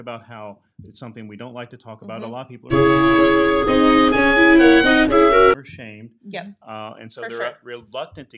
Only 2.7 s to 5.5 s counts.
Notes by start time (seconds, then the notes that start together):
2.70 C#3 E4 G#4 C#5
3.17 C#4
3.66 C4 D#4 D#5
4.11 C#4 G#5
4.36 E4
4.58 A#3 C#5 F#5
4.82 C4 D#4 D#5
5.07 C#4 E4 G#4 E5
5.31 F#4 A#4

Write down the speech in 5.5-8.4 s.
are ashamed, Yep. uh, and so For they're sure. reluctant to